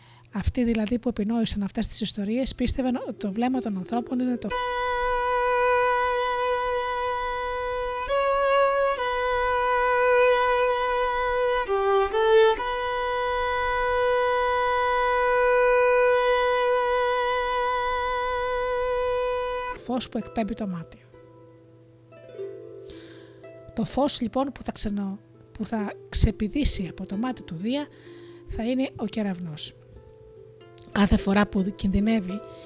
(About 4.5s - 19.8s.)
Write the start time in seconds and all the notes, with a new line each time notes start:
4.50 B4
8.08 C#5
8.97 B4
11.66 G4
12.11 A4
12.58 B4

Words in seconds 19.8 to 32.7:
φως που εκπέμπει το μάτι. Το φως λοιπόν που θα, ξενο, που θα ξεπηδήσει από το μάτι του Δία θα είναι ο κεραυνός. Κάθε φορά που κινδυνεύει